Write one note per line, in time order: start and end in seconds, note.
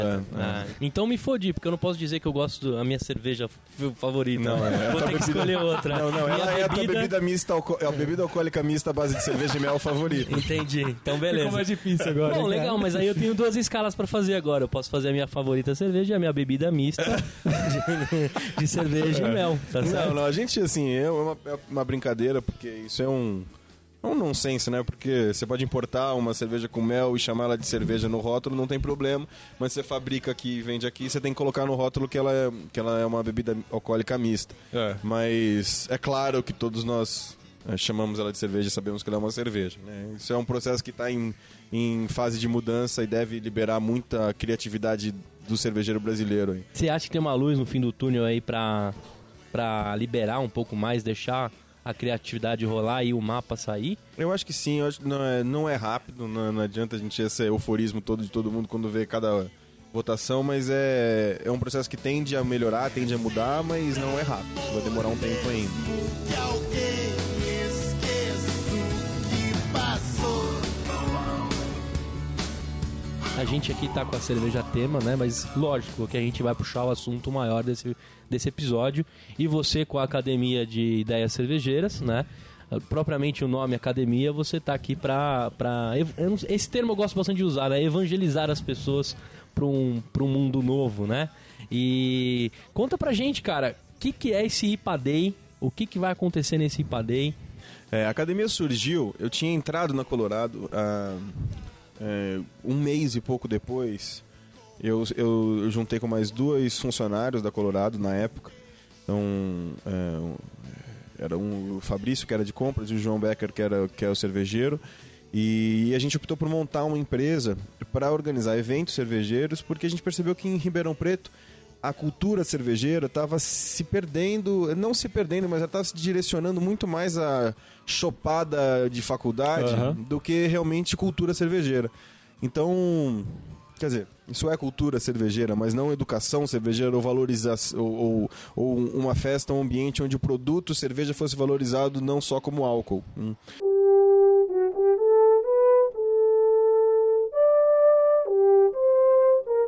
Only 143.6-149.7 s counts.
143.60 144.48 G4
144.48 144.72 F#4
144.74 144.97 G4
144.97 145.43 A4
145.43 145.90 B4
145.94 147.32 A4
147.32 148.26 D5
148.26 148.72 G4
148.73 149.43 C5
149.46 149.67 A#4